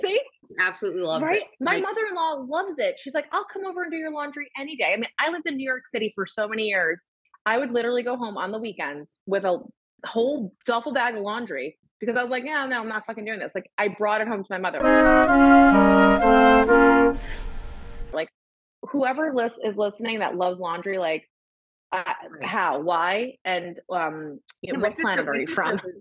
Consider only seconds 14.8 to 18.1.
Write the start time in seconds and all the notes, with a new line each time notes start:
14.80 C4 D#4 G#4 D#5
15.03 F#4
15.26 C#4 F4 F5
15.71 G3 A#4 D#5
16.17 A3 C4 C5 F5
16.66 A#3 C#4 F4 A#4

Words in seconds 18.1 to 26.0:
Like, whoever list is listening that loves laundry, like, uh, how, why, and um, you know, what planet are you from?